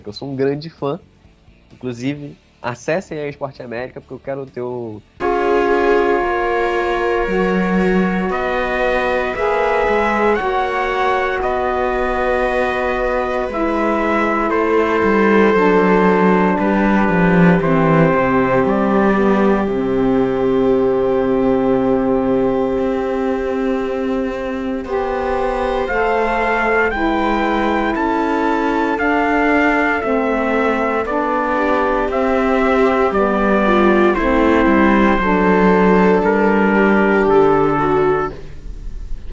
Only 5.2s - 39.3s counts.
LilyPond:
<<
  \new Staff \with { instrumentName = "trumpet" } { \time 4/4 \tempo 4 = 58 cis''2. dis''4 | e''4 fis''4 dis''2 | e''4 c''2 b'4 | c''4 d''4 e''2~ |
e''1 | f''4 g''4 a''4 f''4 | e''4 d''4 e''4 d''4 | c''2 ais'4 a'4 | }
  \new Staff \with { instrumentName = "viola" } { \time 4/4 gis'4 ais'2 b'4~ | b'4 cis''4 b'2~ | b'4 a'2 g'4~ | g'1~ |
g'2. c''4~ | c''4 b'4 a'2~ | a'4. g'2 f'8 | e'4 a'4. g'4 fis'8 | }
  \new Staff \with { instrumentName = "saxophone" } { \time 4/4 f'2 fis'2 | gis'4 fis'2. | e'2 d'2 | c'4. b8 c'2~ |
c'2. g'4 | a'4 e'2 d'4 | c'4 d'4 c'4 b4 | c'4 d'2. | }
  \new Staff \with { instrumentName = "cello" } { \time 4/4 cis'4 ais4 fis4 b4 | ais8 gis8 ais4 b2 | gis4 a8 g8 fis4 g8 f8 | e8 c8 g4 c2~ |
c4 c'2 b4 | a4 gis4 cis'4 d'4 | a4 b4 c'4 g4 | a8 g8 fis4 g4 d4 | }
>>